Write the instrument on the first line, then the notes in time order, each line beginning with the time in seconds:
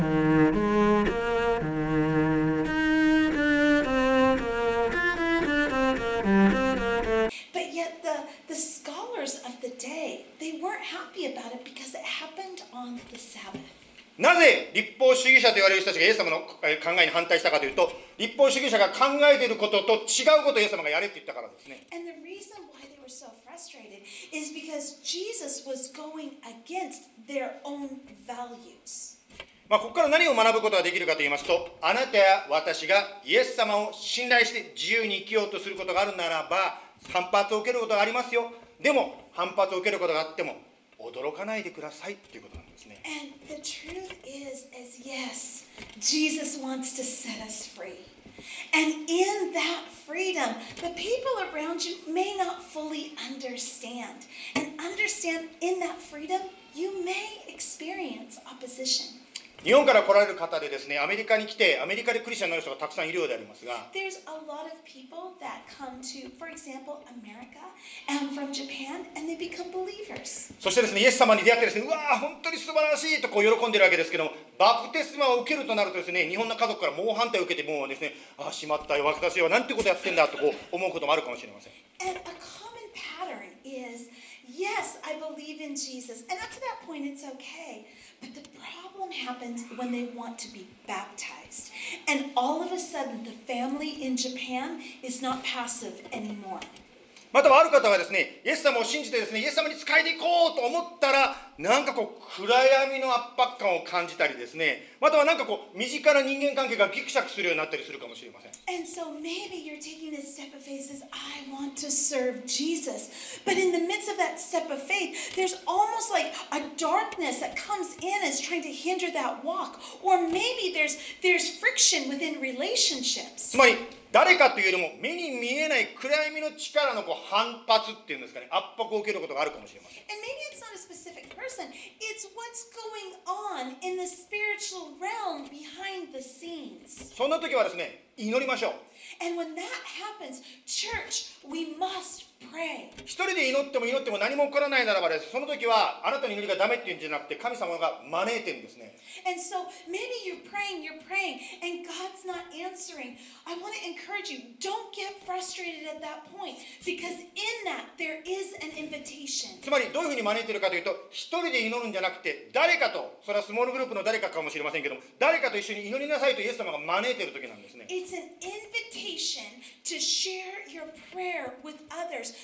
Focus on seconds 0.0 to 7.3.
cello
0.00 D#3
0.53 G#3
1.08 A#3
1.61 D#3
2.65 D#4
3.34 D4
3.84 C4
4.38 A#3
4.93 F4
5.17 E4
5.45 D4
5.70 C4
5.97 A#3
6.24 G3
6.52 C4
6.77 A#3
7.04 A3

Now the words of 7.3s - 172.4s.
But yet the, the scholars of the day, they weren't happy about it because it happened on the Sabbath. なぜ立法主義者と言われる人たちがイエス様のえー考えに反対したかというと立法主義者が考えていることと違うことをイエス様がやれって言ったからですね。And the reason why they were so frustrated is because Jesus was going against their own values. まあ、ここから何を学ぶことができるかと言いますとあなたや私がイエス様を信頼して自由に生きようとすることがあるならば反発を受けることがありますよ。でも反発を受けることがあっても驚かないでくださいということなんです。ね And the truth is, is yes, Jesus wants to set us free. And in that freedom, the people around you may not fully understand. And understand in that freedom, you may experience opposition. 日本から来られる方でですねアメリカに来てアメリカでクリスチャンになる人がたくさんいるようでありますが There's a lot of people that come to, for example, America and from Japan, and they become believers. そしてですねイエス様に出会ってですねうわー本当に素晴らしいとこう喜んでるわけですけどもバプテスマを受けるとなるとですね日本の家族から猛反対を受けてもうですねああしまったよ私はなんてことやってんだとこう思うこともあるかもしれません And a common pattern is yes, I believe in Jesus. And up to that point, it's okay. But the problem happens when they want to be baptized. And all of a sudden, the family in Japan is not passive anymore. またはある方はですね、イエス様を信じてですね、イエス様に仕えていこうと思ったら、なんかこう、暗闇の圧迫感を感じたりですね、またはなんかこう、身近な人間関係がギクシャクするようになったりするかもしれません。And so maybe you're taking this step of faith says, I want to serve Jesus. But in the midst of that step of faith, there's almost like a darkness that comes in is trying to hinder that walk. Or maybe there's there's friction within relationships. つまり、誰かというよりも目に見えない暗闇の力のこう反発っていうんですかね圧迫を受けることがあるかもしれません。そんな時はですね祈りましょう。And when that happens, church, we must pray. 一人で祈っても祈っても何も起こらないならばです、その時はあなたの祈りがダメっていうんじゃなくて、神様が招いてるんですね。And so maybe you're praying, you're praying, and God's not answering. I want to encourage you don't get frustrated at that point because in that there is an invitation. つまりどういうふうに招いてるかというと一人で祈るんじゃなくて誰かとそれはスモールグループの誰かかもしれませんけども誰かと一緒に祈りなさいとイエス様が招いてる時なんですね It's an invitation to share your prayer with others.